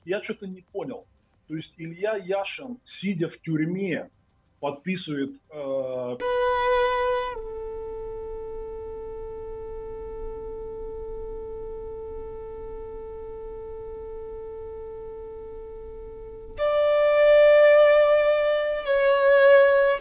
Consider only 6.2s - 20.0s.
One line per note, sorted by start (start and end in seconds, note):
6.20 7.33 B4
7.33 16.56 A4
16.57 18.85 D5
18.85 20.00 C#5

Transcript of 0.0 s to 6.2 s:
я что-то не понял. То есть Илья Яшин, сидя в тюрьме, подписывает э,